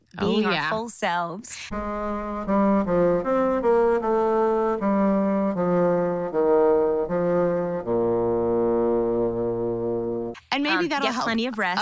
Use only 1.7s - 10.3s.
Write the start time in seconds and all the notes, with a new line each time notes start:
1.71 G#3
2.46 G3
2.85 F3
3.23 C4
3.62 A#3
4.01 A3
4.79 G3
5.54 F3
6.31 D#3
7.07 F3
7.84 A#2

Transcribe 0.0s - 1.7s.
Oh, being yeah. our full selves.